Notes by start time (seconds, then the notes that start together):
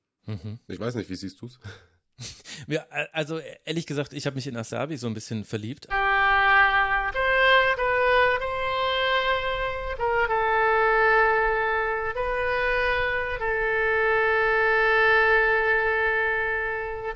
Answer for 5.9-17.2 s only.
5.90 G4
7.14 C5
7.77 B4
8.40 C5
9.98 A#4
10.28 A4
12.15 B4
13.39 A4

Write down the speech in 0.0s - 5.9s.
Mhm. Ich weiß nicht, wie siehst du's? Ja, also ehrlich gesagt, ich habe mich in Asabi so ein bisschen verliebt.